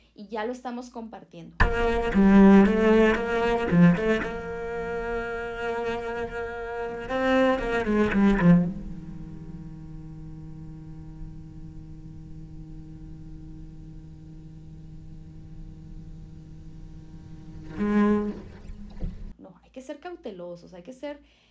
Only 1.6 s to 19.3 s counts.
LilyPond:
\new Staff \with { instrumentName = "cello" } { \time 4/4 \tempo 4 = 115 ais4 g4 a4 ais4 | f8 a8 ais2.~ | ais2~ ais8 c'4 ais8 | gis8 g8 f8 dis2~ dis8~ |
dis1~ | dis1~ | dis1~ | dis2. gis4 | }